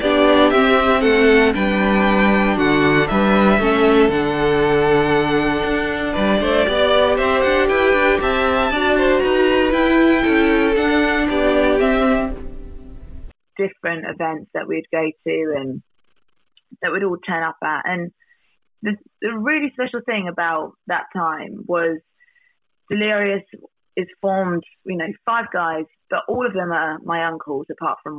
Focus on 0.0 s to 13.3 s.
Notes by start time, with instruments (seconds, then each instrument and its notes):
0.00 cello B3, viola D4, violin G4 D5
0.50 cello C4, viola C4, violin E5
1.01 cello A3, violin A4 F#5
1.54 cello G3, viola D4, violin B4 G5
2.56 cello D3, violin F#4 F#5
3.07 cello G3, violin B4 E5
3.58 cello A3, viola C#4, violin A4
4.08 cello D3, viola D4, violin F#5
5.64 cello D4
6.12 cello G3, violin B4 D5
6.40 cello A3, violin C5
6.66 cello B3, viola G4, violin D5
7.16 cello C4, violin C5 E5
7.41 cello D4, violin F#5
7.68 cello E4, violin B4 G5
7.93 cello D4
8.20 cello C4, violin E5 A5
8.70 cello D4, viola F#4, violin D5
8.97 violin C5
9.18 cello D#4, violin B4 A#5
9.71 viola E4, cello E4, violin G5
10.22 cello C#4, violin A4
10.75 cello D4, viola D4, violin F#5
11.28 cello B3, violin G4 D5
11.78 viola C4, cello C4, violin E5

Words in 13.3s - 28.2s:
different events that we'd go to and that we'd all turn up at. And the, the really special thing about that time was Delirious is formed, you know, five guys, but all of them are my uncles apart from